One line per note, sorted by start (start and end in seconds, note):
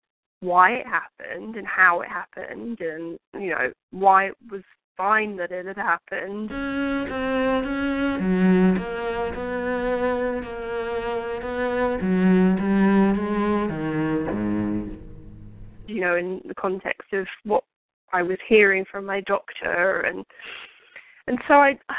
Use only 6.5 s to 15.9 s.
6.50 7.07 C#4
7.09 7.63 C4
7.63 8.19 C#4
8.19 8.75 F#3
8.77 9.33 A#3
9.34 10.42 B3
10.42 11.41 A#3
11.41 11.98 B3
12.00 12.57 F#3
12.58 13.15 G3
13.15 13.69 G#3
13.69 14.26 D#3
14.31 14.88 G#2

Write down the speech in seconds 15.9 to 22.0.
You know, in the context of what I was hearing from my doctor, and and so I